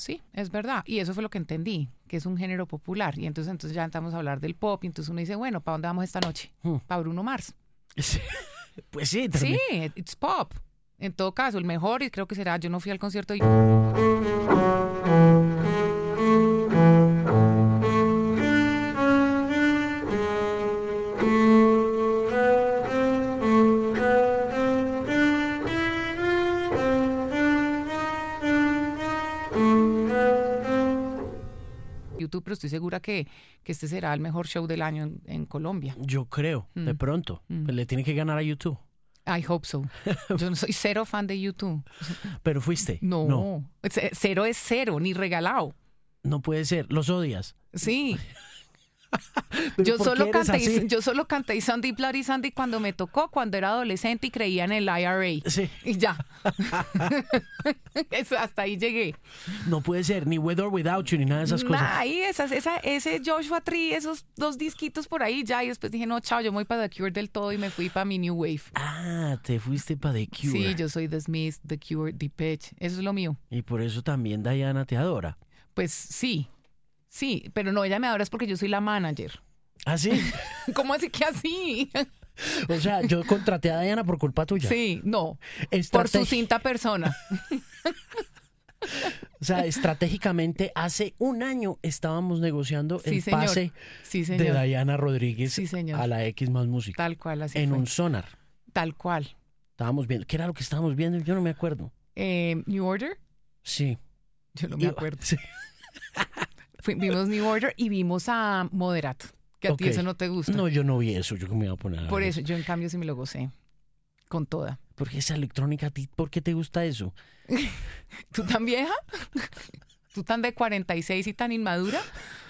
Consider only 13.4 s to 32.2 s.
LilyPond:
\new Staff \with { instrumentName = "double bass" } { \time 4/4 \tempo 4 = 108 a,4 a8 gis8 fis4 e4 | gis4 a4 e4 a,4 | a4 d'4 cis'4 d'4 | gis2 a2 |
b4 c'4 a4 b4 | c'4 d'4 e'4 f'4 | c'4 d'4 dis'4 d'4 | dis'4 a4 b4 c'4 | }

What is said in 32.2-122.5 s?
YouTube, pero estoy segura que, que este será el mejor show del año en, Colombia. Yo creo, de mm. pronto. Mm. Pues le tiene que ganar a YouTube. I hope so. Yo no soy cero fan de YouTube. Pero fuiste. No, no. Cero es cero, ni regalado. No puede ser. ¿Los odias? Sí. yo solo, canté, yo solo canté Sandy Bloody Sandy cuando me tocó, cuando era adolescente y creía en el IRA. Sí. Y ya. Eso, hasta ahí llegué. No puede ser, ni With or Without You, ni nada de esas cosas. ahí, esas, esa, ese Joshua Tree, esos dos disquitos por ahí ya. Y después dije, no, chao, yo me voy para The Cure del todo y me fui para mi New Wave. Ah, te fuiste para The Cure. Sí, yo soy The Smith, The Cure, The Pitch. Eso es lo mío. Y por eso también Diana te adora. Pues sí, Sí, pero no, ella me adora es porque yo soy la manager. ¿Ah, sí? ¿Cómo así que así? O sea, yo contraté a Diana por culpa tuya. Sí, no. Por su cinta persona. O sea, estratégicamente, hace un año estábamos negociando Sí, el señor. pase Sí, de. Diana Rodríguez Sí, a la X más música. Tal cual, así en fue. un sonar. Tal cual. Estábamos viendo. ¿Qué era lo que estábamos viendo? Yo no me acuerdo. Eh, New Order, Sí. yo no me acuerdo. Sí. Fui- vimos New Order y vimos a Moderat, que a ti eso no te gusta. No, yo no vi eso. Yo que me iba a poner Por eso, yo en cambio sí me lo gocé. Con toda. Porque esa electrónica, ¿a ti por qué te gusta eso? ¿Tú tan vieja? ¿Tú tan de 46 y tan inmadura?